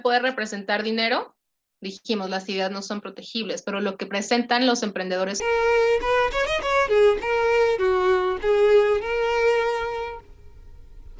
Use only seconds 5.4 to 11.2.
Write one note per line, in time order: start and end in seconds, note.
5.40 5.99 A#4
6.01 6.30 B4
6.31 6.46 C#5
6.46 6.61 D#5
6.62 6.88 C#5
6.88 7.18 G#4
7.21 7.78 A#4
7.78 8.38 F#4
8.41 9.01 G#4
9.01 10.20 A#4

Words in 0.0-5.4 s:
puede representar dinero? Dijimos, las ideas no son protegibles, pero lo que presentan los emprendedores